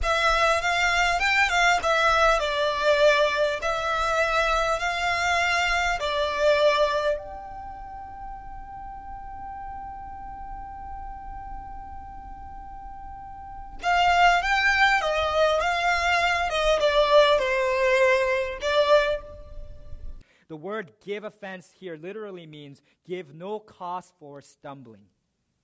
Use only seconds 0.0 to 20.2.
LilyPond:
\new Staff \with { instrumentName = "violin" } { \time 4/4 \tempo 4 = 100 e''4 f''4 g''8 f''8 e''4 | d''2 e''2 | f''2 d''2 | g''1~ |
g''1~ | g''2. f''4 | g''4 dis''4 f''4. dis''8 | d''4 c''2 d''4 | }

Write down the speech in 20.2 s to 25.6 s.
The word give offense here literally means give no cause for stumbling.